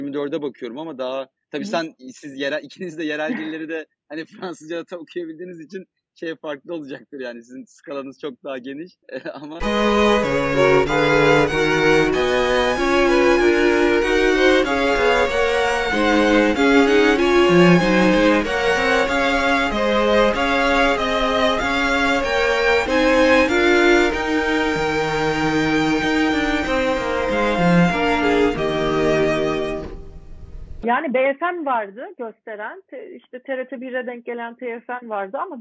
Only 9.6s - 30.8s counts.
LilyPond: <<
  \new Staff \with { instrumentName = "violin" } { \time 4/4 \tempo 4 = 95 dis''4 cis''4 f''4 fis''4 | gis''2. fis''4 | f''4 fis''2 f''8 fis''8 | gis''2 fis''4 f''4 |
dis''4 f''4 dis''4 f''4 | g''4 gis''4 f''4 g''4~ | g''1 | f''2 dis''2 | }
  \new Staff \with { instrumentName = "violin" } { \time 4/4 b'4. ais'8 b'4 ais'4 | dis''4 cis''8 b'8 ais'4. c''8 | cis''2 c''4 gis'4 | cis''4 c''4 cis''2 |
c''4 cis''4 dis''4 cis''4~ | cis''4 c''4 ais'2~ | ais'2. c''4~ | c''4 ais'8 gis'8 g'2 | }
  \new Staff \with { instrumentName = "viola" } { \time 4/4 gis'4. fis'8 gis'4 fis'4~ | fis'4 f'2 fis'4 | gis'4 ais'4 dis'4 cis'8 dis'8 | f'4 dis'4 ais'4 gis'4~ |
gis'1 | ais'4 dis'4 f'4 dis'4~ | dis'1~ | dis'4 d'4 ais2 | }
  \new Staff \with { instrumentName = "cello" } { \time 4/4 gis4 cis4 d4 dis4 | b4 cis'4 d'4 dis'4 | cis'8 b8 ais4 gis4 cis'4~ | cis'8 f8 fis8 gis8 ais8 c'8 cis'4 |
gis4 cis'4 c'4 cis'4 | ais4 c'4 d'4 dis'4 | dis2 dis'8 d'8 c'8 ais8 | gis8 f8 ais4 dis2 | }
>>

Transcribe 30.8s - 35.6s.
yani BFM vardı gösteren işte TRT 1'e denk gelen TFM vardı ama